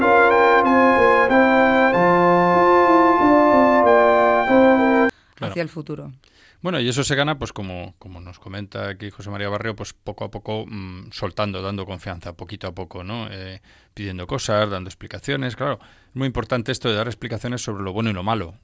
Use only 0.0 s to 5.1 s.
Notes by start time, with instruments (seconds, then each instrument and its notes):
0.00 tuba C#4, trombone F4, horn A#4, trumpet F5
0.30 trumpet G5
0.63 tuba C4, horn C5, trumpet G#5
0.97 tuba A#3
1.28 tuba C4, trombone E4, trumpet G5
1.92 tuba F3, trombone F4, trumpet A5
2.54 tuba F4
2.85 tuba E4
3.20 tuba D4, horn D5
3.51 tuba C4
3.83 tuba A#3, trumpet G5
4.46 tuba C4, trombone E4, horn C5
4.79 horn A#4